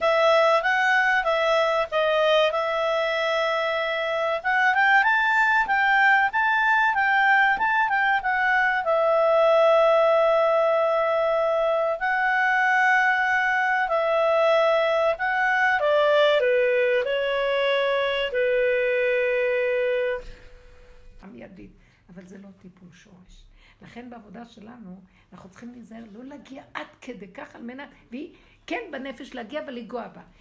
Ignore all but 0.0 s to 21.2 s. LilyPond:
\new Staff \with { instrumentName = "clarinet" } { \time 4/4 \tempo 4 = 95 e''4 fis''4 e''4 dis''4 | e''2. fis''8 g''8 | a''4 g''4 a''4 g''4 | a''8 g''8 fis''4 e''2~ |
e''2. fis''4~ | fis''2 e''2 | fis''4 d''4 b'4 cis''4~ | cis''4 b'2. | }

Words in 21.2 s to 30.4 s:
המיידית, אבל זה לא טיפול שורש. לכן בעבודה שלנו, אנחנו צריכים להיזהר לא להגיע עד כדי כך על מנת, והיא כן בנפש להגיע ולגוע בה.